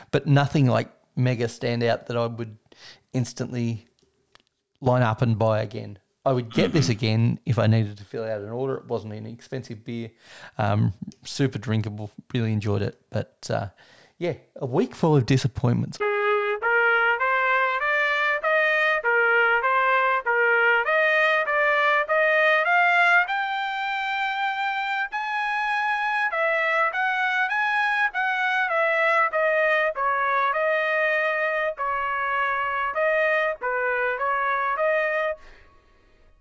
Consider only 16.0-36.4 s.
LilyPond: \new Staff \with { instrumentName = "trumpet" } { \time 4/4 \tempo 4 = 99 gis'4 ais'4 c''4 d''4 | dis''4 ais'4 c''4 ais'4 | dis''4 d''4 dis''4 f''4 | g''2. gis''4~ |
gis''4 e''4 fis''4 gis''4 | fis''4 e''4 dis''4 cis''4 | dis''2 cis''2 | dis''4 b'4 cis''4 dis''4 | }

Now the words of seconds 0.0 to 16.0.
but nothing like mega standout that I would instantly line up and buy again. I would get this again if I needed to fill out an order. It wasn't an expensive beer, um, super drinkable. Really enjoyed it, but uh, yeah, a week full of disappointments.